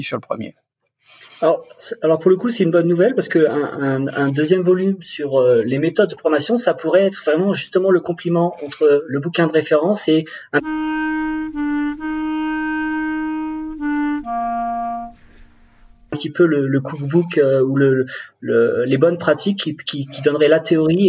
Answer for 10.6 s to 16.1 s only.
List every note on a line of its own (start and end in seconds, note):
10.60 11.50 D#4
11.51 11.96 D4
11.96 13.76 D#4
13.76 14.22 D4
14.22 15.12 A#3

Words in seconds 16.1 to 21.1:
petit peu le, le cookbook euh, ou le, le, les bonnes pratiques qui, qui, donneraient la théorie